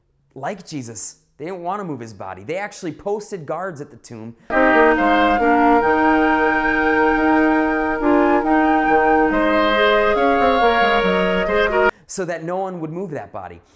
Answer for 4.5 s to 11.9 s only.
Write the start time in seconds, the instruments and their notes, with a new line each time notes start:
4.50 bassoon C4, clarinet D#4, oboe G4, flute D#5
4.73 bassoon A#3
4.95 bassoon G#3, oboe C5, flute F5
5.38 bassoon A#3, clarinet D4, oboe A#4
5.81 bassoon D#3, clarinet D#4, flute G5
7.16 bassoon D#4
7.99 bassoon D4, clarinet F4, flute G#5
8.42 bassoon D#4, clarinet D#4, flute G5
8.88 bassoon D#3
9.30 bassoon G#3, oboe C5, flute D#5
9.73 clarinet G#4
10.15 bassoon C#4, oboe C#5, flute F5
10.40 bassoon C4
10.61 bassoon A#3, clarinet A#4
10.80 bassoon G#3
11.02 bassoon F#3, flute D#5
11.47 bassoon G#3, clarinet G#4, oboe C5
11.69 clarinet F#4, oboe A#4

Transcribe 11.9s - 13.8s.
so that no one would move that body.